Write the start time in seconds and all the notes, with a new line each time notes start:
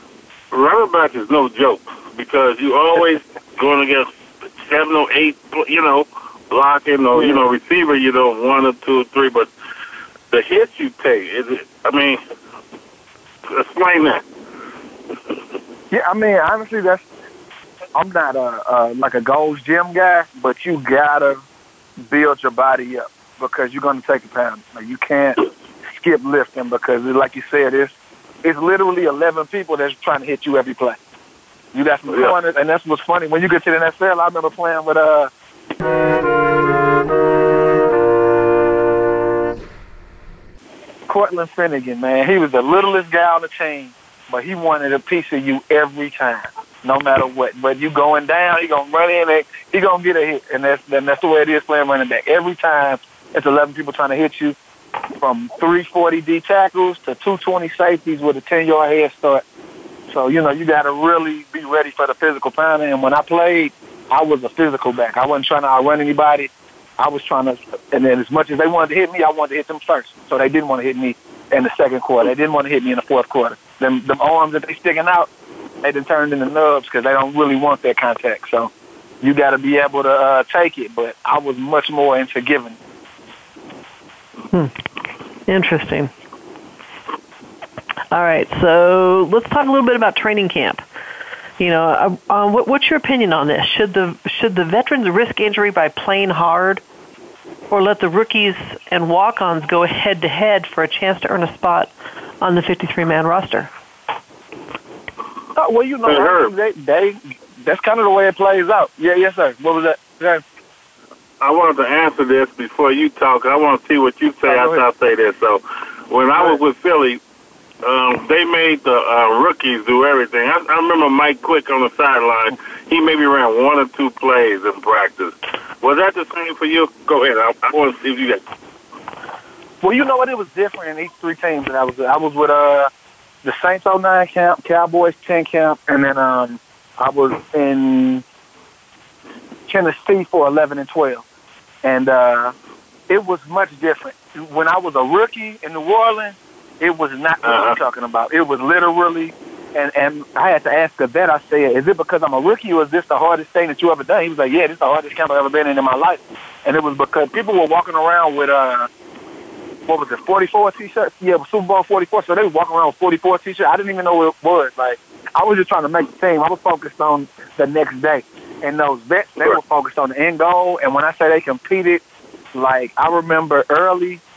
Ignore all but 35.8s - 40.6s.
35.80 D#3 D#4 F#4 B4
36.22 D3 F4 A#4
36.63 G#4
37.05 D#3 A#3 D#4 F#4
37.89 A#2 D4 F4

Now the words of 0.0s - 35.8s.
Running back is no joke because you always going against seven or eight, you know, blocking or, you know, receiver, you know, one or two or three, but the hits you take, is it, I mean, explain that. Yeah, I mean, honestly, that's I'm not a, a like a Gold's Gym guy, but you gotta build your body up because you're gonna take a pound. Like you can't skip lifting because, like you said, it's it's literally 11 people that's trying to hit you every play. You got some Yeah. corners, and that's what's funny. When you get to the NFL, I remember playing with uh